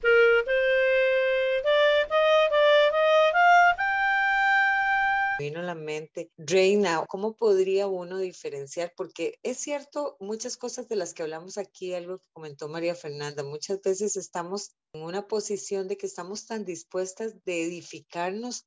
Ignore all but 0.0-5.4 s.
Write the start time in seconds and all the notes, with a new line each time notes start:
0.03 A#4
0.46 C5
1.64 D5
2.09 D#5
2.50 D5
2.91 D#5
3.32 F5
3.77 G5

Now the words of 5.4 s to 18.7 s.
vino a la mente, Reina, ¿cómo podría uno diferenciar? Porque es cierto, muchas cosas de las que hablamos aquí, algo que comentó María Fernanda, muchas veces estamos en una posición de que estamos tan dispuestas de edificarnos